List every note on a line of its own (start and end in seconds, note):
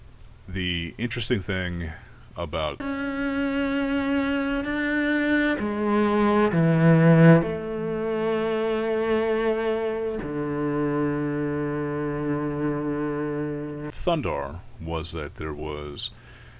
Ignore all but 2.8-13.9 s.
2.80 4.64 C#4
4.64 5.57 D4
5.59 6.51 G#3
6.52 7.42 E3
7.42 10.18 A3
10.22 13.90 D3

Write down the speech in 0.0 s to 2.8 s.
The interesting thing about